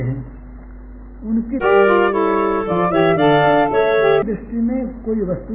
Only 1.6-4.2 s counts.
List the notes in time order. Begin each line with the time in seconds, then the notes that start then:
1.60 G3 G4 A#4 D5
1.85 F4
2.11 E4 A4 C#5
2.65 F3 F4 D5
2.90 E3 G4 C#5 E5
3.14 D3 A4 D5 F5
3.44 D4
3.70 A3 C#5 E5
3.98 G4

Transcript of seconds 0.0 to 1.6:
हैं। उनकी